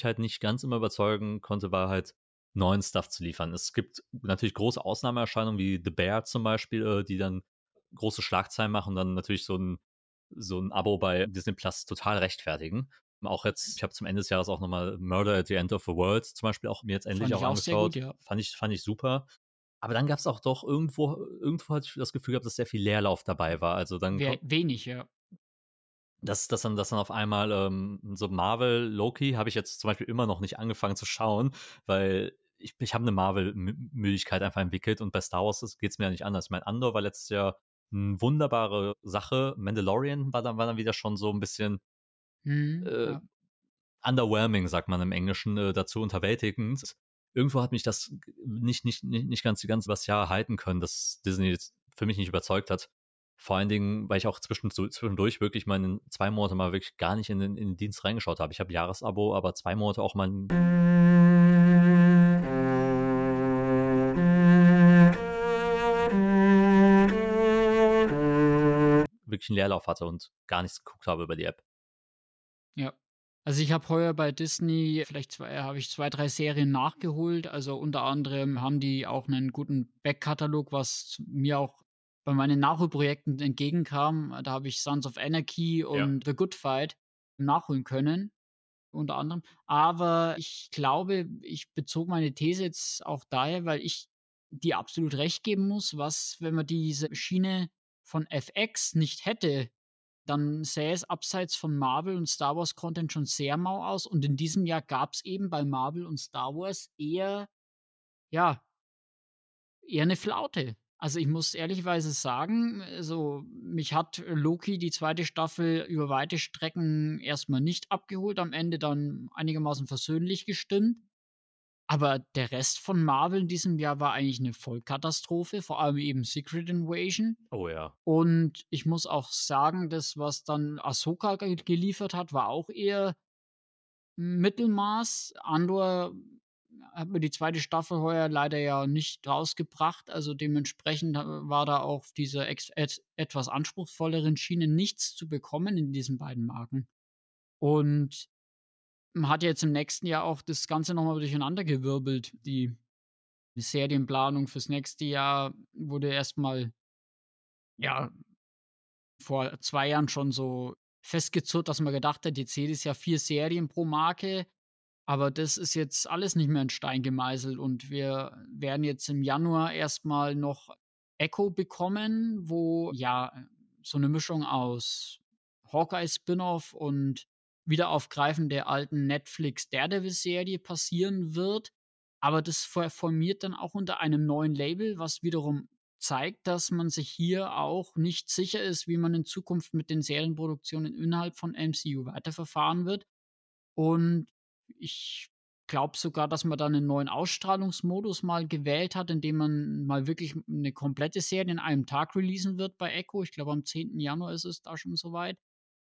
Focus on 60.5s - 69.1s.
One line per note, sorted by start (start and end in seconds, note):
60.50 62.43 F3
62.43 64.15 C3
64.15 65.13 F3
65.14 66.10 A#3
66.10 67.09 G3
67.09 68.08 A3
68.09 69.06 D3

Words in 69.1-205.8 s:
wirklich einen Leerlauf hatte und gar nichts geguckt habe über die App. Ja. Also ich habe heuer bei Disney, vielleicht zwei, habe ich zwei, drei Serien nachgeholt. Also unter anderem haben die auch einen guten Backkatalog, was mir auch bei meinen Nachholprojekten entgegenkam. Da habe ich Sons of Anarchy und ja. The Good Fight nachholen können, unter anderem. Aber ich glaube, ich bezog meine These jetzt auch daher, weil ich die absolut recht geben muss, was, wenn man diese Schiene von FX nicht hätte, dann sähe es abseits von Marvel und Star Wars Content schon sehr mau aus. Und in diesem Jahr gab es eben bei Marvel und Star Wars eher, ja, eher eine Flaute. Also ich muss ehrlichweise sagen, also mich hat Loki die zweite Staffel über weite Strecken erstmal nicht abgeholt, am Ende dann einigermaßen versöhnlich gestimmt. Aber der Rest von Marvel in diesem Jahr war eigentlich eine Vollkatastrophe, vor allem eben Secret Invasion. Oh ja. Und ich muss auch sagen, das, was dann Ahsoka geliefert hat, war auch eher Mittelmaß. Andor hat mir die zweite Staffel heuer leider ja nicht rausgebracht. Also dementsprechend war da auf dieser et etwas anspruchsvolleren Schiene nichts zu bekommen in diesen beiden Marken. Und man hat jetzt im nächsten Jahr auch das Ganze nochmal durcheinander gewirbelt. Die, die Serienplanung fürs nächste Jahr wurde erstmal, ja, vor zwei Jahren schon so festgezurrt, dass man gedacht hat, jetzt jedes Jahr vier Serien pro Marke aber das ist jetzt alles nicht mehr in Stein gemeißelt und wir werden jetzt im Januar erstmal noch Echo bekommen, wo ja so eine Mischung aus Hawkeye Spin-off und Wiederaufgreifen der alten Netflix Daredevil-Serie passieren wird. Aber das formiert dann auch unter einem neuen Label, was wiederum zeigt, dass man sich hier auch nicht sicher ist, wie man in Zukunft mit den Serienproduktionen innerhalb von MCU weiterverfahren wird. Und ich glaube sogar, dass man dann einen neuen Ausstrahlungsmodus mal gewählt hat, in dem man mal wirklich eine komplette Serie in einem Tag releasen wird bei Echo. Ich glaube, am 10. Januar ist es da schon soweit.